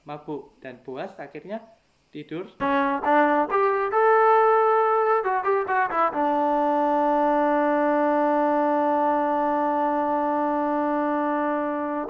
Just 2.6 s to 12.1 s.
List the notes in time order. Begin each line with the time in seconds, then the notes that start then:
2.60 C#4
3.04 D4
3.50 G4
3.91 A4
5.24 F#4
5.44 G4
5.68 F#4
5.90 E4
6.13 D4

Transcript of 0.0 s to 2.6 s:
mabuk dan Boas akhirnya tidur